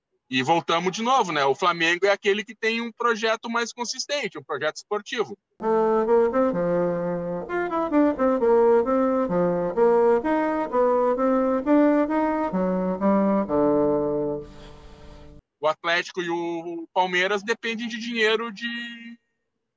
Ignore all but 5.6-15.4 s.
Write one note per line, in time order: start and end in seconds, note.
5.60 6.06 A3
6.06 6.29 A#3
6.32 6.52 C4
6.52 7.45 F3
7.48 7.69 F4
7.69 7.90 E4
7.90 8.13 D4
8.17 8.39 C4
8.39 8.83 A#3
8.83 9.28 C4
9.28 9.74 F3
9.74 10.20 A#3
10.23 10.69 D#4
10.70 11.16 B3
11.16 11.62 C4
11.65 12.08 D4
12.08 12.52 D#4
12.52 12.98 F#3
12.99 13.45 G3
13.47 14.39 D3